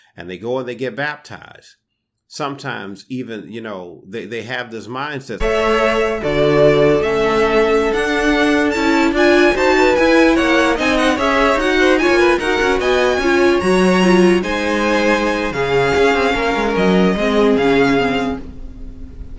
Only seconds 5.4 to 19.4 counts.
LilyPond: <<
  \new Staff \with { instrumentName = "violin" } { \time 4/4 \tempo 4 = 148 e''2 d''2 | e''2~ e''16 fis''4.~ fis''16~ | fis''16 a''4 gis''4 a''4 gis''8.~ | gis''16 fis''4 gis''8 fis''8 e''4 fis''8.~ |
fis''16 gis''4 fis''4 gis''4.~ gis''16~ | gis''16 ais''2 gis''4.~ gis''16~ | gis''4 f''2. | dis''2 f''2 | }
  \new Staff \with { instrumentName = "violin" } { \time 4/4 cis''2 a'2~ | a'1~ | a'4~ a'16 d''4 c''8 b'4~ b'16~ | b'16 cis''4 dis''4 cis''4. c''16~ |
c''16 cis''8 b'8 ais'4 dis''4 cis''8.~ | cis''2~ cis''16 c''4.~ c''16~ | c''4 gis'2 ais'4~ | ais'4 gis'2. | }
  \new Staff \with { instrumentName = "viola" } { \time 4/4 a'2 fis'2 | cis'2~ cis'16 d'4.~ d'16~ | d'16 e'4 f'4 fis'4 e'8.~ | e'4~ e'16 dis'4 gis'4 fis'8.~ |
fis'16 f'4 fis'2 f'8.~ | f'16 fis'4 f'4 dis'4.~ dis'16~ | dis'4 cis'2.~ | cis'4 c'4 cis'4 c'4 | }
  \new Staff \with { instrumentName = "cello" } { \time 4/4 a2 d2 | a2~ a16 d'4.~ d'16~ | d'16 cis'4 d'4 dis'4 e'8.~ | e'16 ais4 c'4 cis'4 dis'8.~ |
dis'8 ais8. dis'8 cis'8 b4 cis'8.~ | cis'16 fis2 gis4.~ gis16~ | gis4 cis4 cis'8 c'8 ais8 gis8 | fis4 gis4 cis2 | }
>>